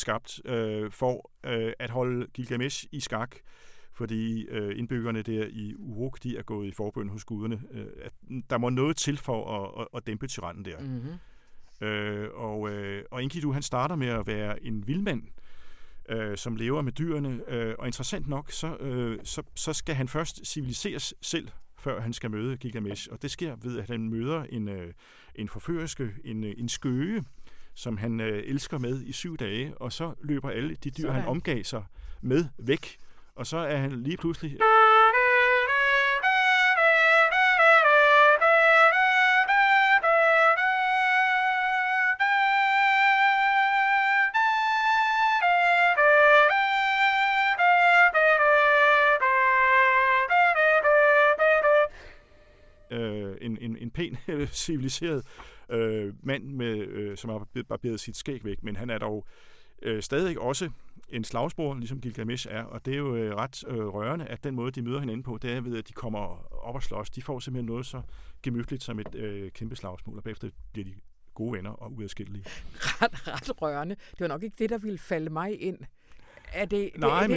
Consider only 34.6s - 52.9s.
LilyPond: \new Staff \with { instrumentName = "trumpet" } { \time 4/4 \tempo 4 = 111 a'4 b'4 cis''4 fis''4 | e''4 fis''8 e''8 d''4 e''4 | fis''4 g''4 e''4 fis''4~ | fis''2 g''2~ |
g''2 a''2 | f''4 d''4 g''2 | f''4 dis''8 d''4. c''4~ | c''4 f''8 dis''8 d''4 dis''8 d''8 | }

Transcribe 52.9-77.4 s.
øh, en, en, en pæn, civiliseret øh, mand, med, øh, som har barberet sit skæg væk, men han er dog øh, stadig også en slagsbror, ligesom Gilgamesh er, og det er jo øh, ret øh, rørende, at den måde, de møder hinanden på, det er ved, at de kommer op og slås. De får simpelthen noget så gemytligt som et øh, kæmpe slagsmål, og bagefter bliver de gode venner og uadskillelige. Ret, ret rørende. Det var nok ikke det, der ville falde mig ind er det, Nej, det, er men